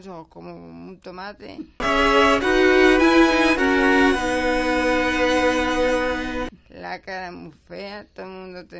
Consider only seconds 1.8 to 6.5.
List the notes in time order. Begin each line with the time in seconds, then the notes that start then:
1.80 C#4 G#4 C#5 E5
2.41 D#4 F#4 B4 F#5
2.98 E4 G#5
3.29 D#4
3.56 C#4 F#4 A#4 F#5
4.13 B3 D#4 B4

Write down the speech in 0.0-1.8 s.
los ojos como un tomate,